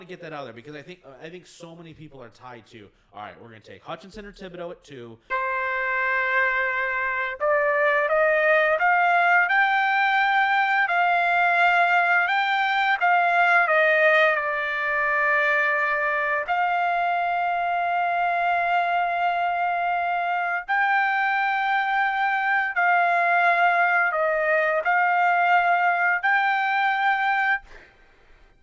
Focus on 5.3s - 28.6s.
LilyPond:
\new Staff \with { instrumentName = "trumpet" } { \time 4/4 \tempo 4 = 86 c''2. d''4 | dis''4 f''4 g''2 | f''2 g''4 f''4 | dis''4 d''2. |
f''1~ | f''2 g''2~ | g''4 f''2 dis''4 | f''2 g''2 | }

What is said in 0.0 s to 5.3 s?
to get that out there because I think I think so many people are tied to. All right, we're going to take Hutchinson or Thibodeaux at two,